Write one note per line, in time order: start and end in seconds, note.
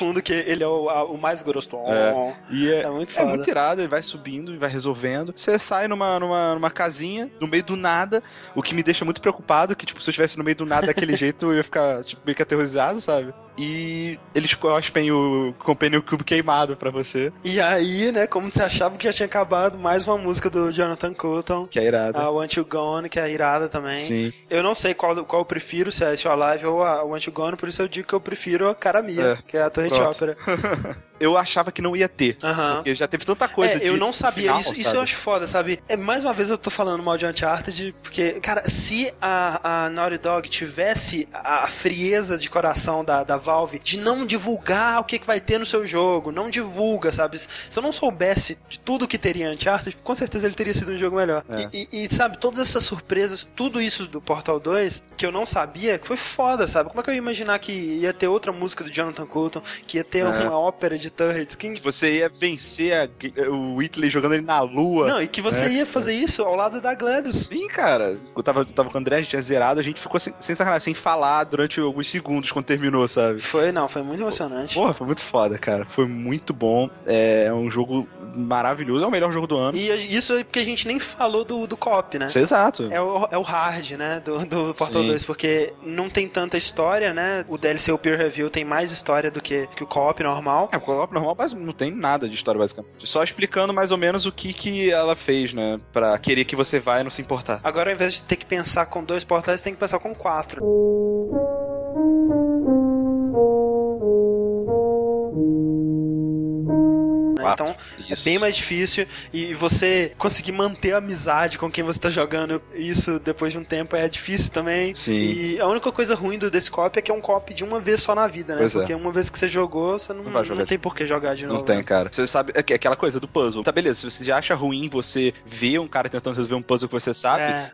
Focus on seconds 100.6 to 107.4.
100.60 101.27 G#3
101.31 101.95 C#4
101.95 102.29 D#4
102.29 102.63 D4
102.65 103.32 C4
103.33 103.99 A#3
103.99 104.67 G#3
104.67 105.32 A#3
105.32 106.66 D#3
106.68 107.36 D#4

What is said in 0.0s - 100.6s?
fundo, que ele é o, a- o mais grosso. É. E é, É muito é foda. muito irado, ele vai subindo vai resolvendo. Você sai numa, numa, numa casinha, no meio do nada, o que me deixa muito preocupado, que, tipo, se eu estivesse no meio do nada daquele jeito, eu ia ficar, tipo, meio que aterrorizado, sabe? E eles cospem o Companion Cube queimado pra você, E aí, né, como você achava que já tinha acabado, mais uma música do Jonathan Colton. que é irado. A Want You Gone, que é irada também. Sim. Eu não sei qual, qual eu prefiro, se é It's Your Live ou a Want You Gone, por isso eu digo que eu prefiro a Cara É, que é a Torre de. Ópera. Eu achava que não ia ter, Aham. porque já teve tanta coisa É, de eu não sabia. final, isso, isso sabe? eu acho foda, sabe? É, mais uma vez eu tô falando mal de Uncharted, porque, cara, se a, a Naughty Dog tivesse a, a frieza de coração da, da Valve de não divulgar o que, que vai ter no seu jogo, não divulga, sabe? Se eu não soubesse de tudo que teria Uncharted, com certeza ele teria sido um jogo melhor. É. E, e- e, sabe, todas essas surpresas, tudo isso do Portal 2, que eu não sabia, que foi foda, sabe? Como é que eu ia imaginar que ia ter outra música do Jonathan Colton, que ia ter É. uma ópera de Turrets? Quem, Você ia vencer a- o Whitley jogando ele na lua. Não, e que você É. ia fazer isso ao lado da Gladys. Sim, cara. Eu tava, eu tava com o André, a gente tinha zerado, a gente ficou sem, sem sacanagem, sem falar durante alguns segundos quando terminou, sabe? Foi, não, foi muito emocionante. Porra, foi muito foda, cara. Foi muito bom. É um jogo maravilhoso. É o melhor jogo do ano. E isso é porque a gente nem falou do, do co-op, né? Isso é exato. É o, é o hard, né, do, do Portal Sim. 2, porque não tem tanta história, né? O DLC, o Peer Review, tem mais história do que, que o co-op normal. É, o co-op normal mas não tem nada de história, basicamente. Só explicando mais ou menos o que, que ela fez, né? Pra querer que você vá e não se importar. Agora, ao invés de ter que pensar com dois portais, tem que pensar com quatro,